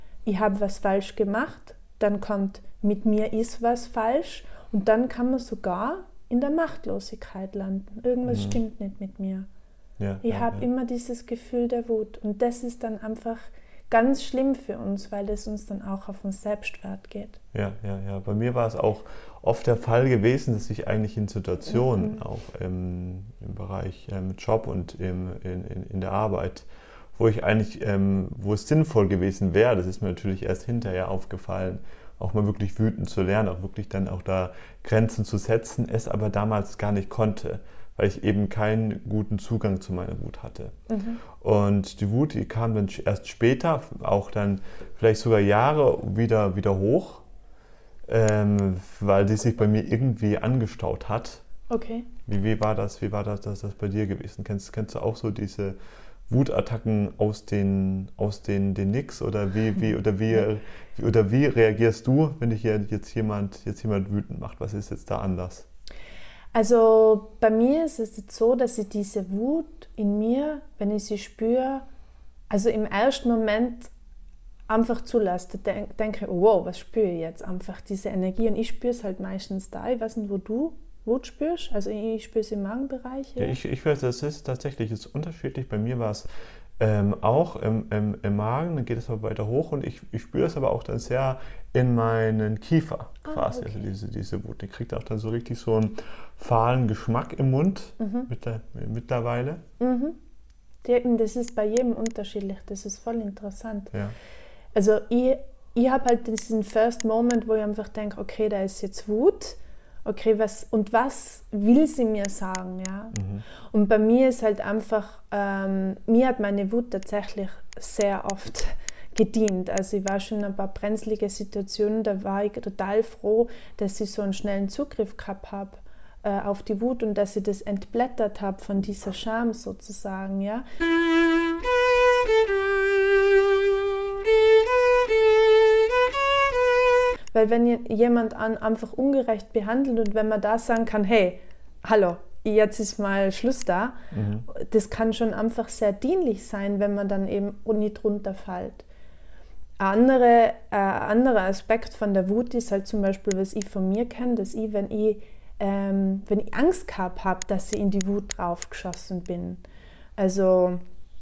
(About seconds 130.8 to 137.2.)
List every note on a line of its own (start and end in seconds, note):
130.80 131.61 E4
131.63 132.26 B4
132.26 132.47 A4
132.47 134.24 G4
134.24 134.65 A4
134.65 135.07 B4
135.08 135.89 A4
135.89 136.10 B4
136.12 136.51 C#5
136.51 137.14 B4